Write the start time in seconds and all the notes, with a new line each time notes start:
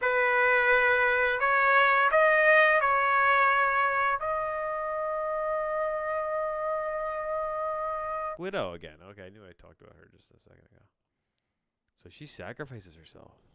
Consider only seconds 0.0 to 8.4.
0.01 B4
1.40 C#5
2.11 D#5
2.80 C#5
4.19 D#5